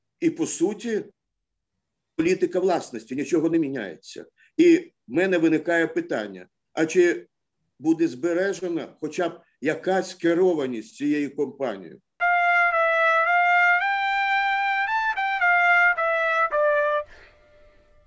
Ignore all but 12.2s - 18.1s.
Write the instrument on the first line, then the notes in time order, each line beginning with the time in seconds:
trumpet
12.20 F5
12.72 E5
13.26 F5
13.80 G5
14.87 A5
15.16 G5
15.40 F5
15.96 E5
16.51 D5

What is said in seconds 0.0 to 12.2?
і по суті, політика власності нічого не міняється. І в мене виникає питання: а чи буде збережена хоча б якась керованість цією компанією?